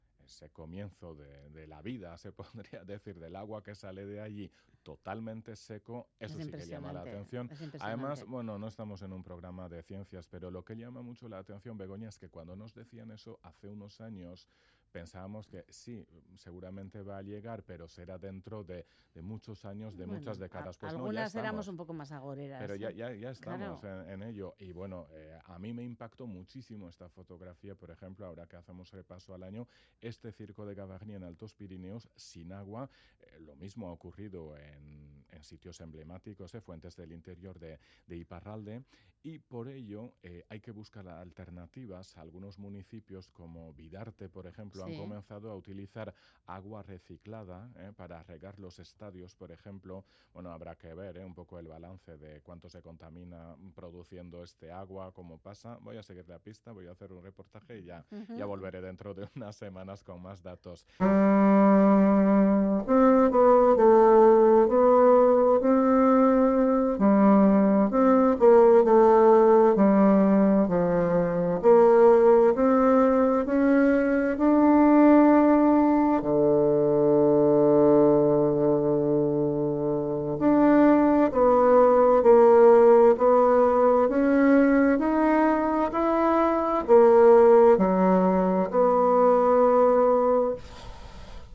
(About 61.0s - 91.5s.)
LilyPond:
\new Staff \with { instrumentName = "bassoon" } { \time 4/4 \tempo 4 = 65 g2 c'8 b8 a4 | b4 c'4. g4 c'8 | ais8 a4 g4 f4 ais8~ | ais8 c'4 cis'4 d'4.~ |
d'8 d2.~ d8~ | d4 d'4 b4 ais4 | b4 cis'4 dis'4 e'4 | ais4 fis4 b2 | }